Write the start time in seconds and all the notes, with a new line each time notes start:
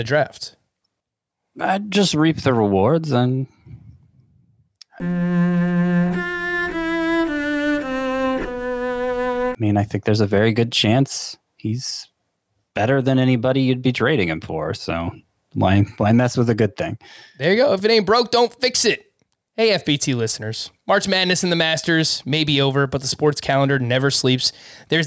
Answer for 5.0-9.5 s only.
5.00 F3
6.14 F4
6.71 E4
7.27 D4
7.81 C4
8.44 B3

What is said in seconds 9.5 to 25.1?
mean, I think there's a very good chance he's better than anybody you'd be trading him for. So why why mess with a good thing? There you go. If it ain't broke, don't fix it. Hey, FBT listeners. March Madness and the Masters may be over, but the sports calendar never sleeps. There's